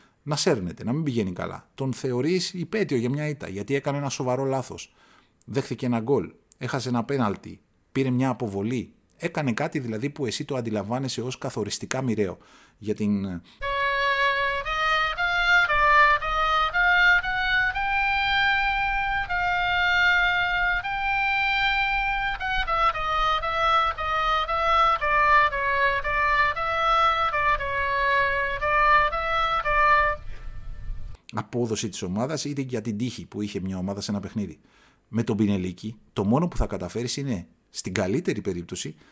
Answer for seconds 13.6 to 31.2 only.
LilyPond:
\new Staff \with { instrumentName = "oboe" } { \time 4/4 \tempo 4 = 116 cis''2 dis''4 f''4 | d''4 dis''4 f''4 fis''4 | g''2. f''4~ | f''2 g''2~ |
g''4 fis''8 e''8 dis''4 e''4 | dis''4 e''4 d''4 cis''4 | d''4 e''4. d''8 cis''4~ | cis''4 d''4 e''4 d''4 | }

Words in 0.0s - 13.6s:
να σέρνεται, να μην πηγαίνει καλά, τον θεωρείς υπέτειο για μια ήττα γιατί έκανε ένα σοβαρό λάθος. Δέχθηκε ένα γκολ, έχασε ένα πέναλτι, πήρε μια αποβολή, έκανε κάτι δηλαδή που εσύ το αντιλαμβάνεσαι ως καθοριστικά μοιραίο για την